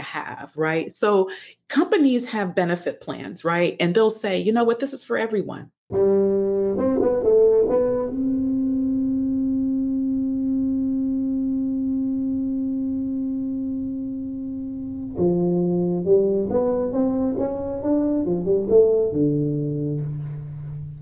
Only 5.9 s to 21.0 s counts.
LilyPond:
\new Staff \with { instrumentName = "tuba" } { \time 4/4 \tempo 4 = 136 g2 c'8 b8 a4 | b4 c'2.~ | c'1~ | c'1~ |
c'1~ | c'4 f2 g4 | b4 c'4 cis'4 d'4 | f8 g8 a4 d2 | }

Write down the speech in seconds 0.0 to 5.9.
have right? So companies have benefit plans right? And they'll say you know what? This is for everyone.